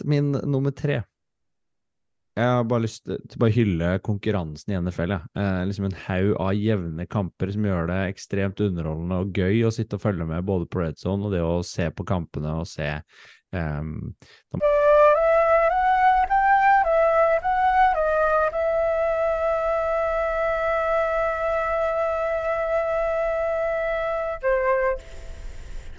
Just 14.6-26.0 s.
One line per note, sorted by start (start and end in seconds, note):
14.60 15.15 D5
15.15 15.69 E5
15.69 16.25 F#5
16.29 16.84 G5
16.84 17.40 E5
17.42 17.94 F#5
17.94 18.50 D#5
18.51 24.40 E5
24.42 24.98 C5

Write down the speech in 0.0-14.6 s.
min nummer tre. Jeg har bare lyst til å hylle konkurransen i NFL. Ja. Eh, liksom en haug av jevne kamper som gjør det ekstremt underholdende og gøy å sitte og følge med både på Red Zone og det å se på kampene og se ehm, Når